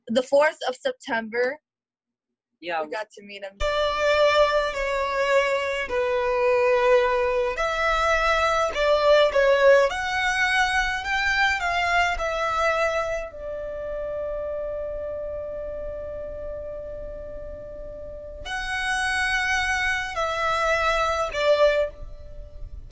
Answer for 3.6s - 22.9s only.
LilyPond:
\new Staff \with { instrumentName = "violin" } { \time 4/4 \tempo 4 = 105 d''2 cis''2 | b'2. e''4~ | e''4 d''4 cis''4 fis''4~ | fis''4 g''4 f''4 e''4~ |
e''4 d''2.~ | d''1~ | d''2 fis''2~ | fis''4 e''2 d''4 | }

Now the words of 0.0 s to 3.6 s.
The 4th of September, Yeah, we got to meet him.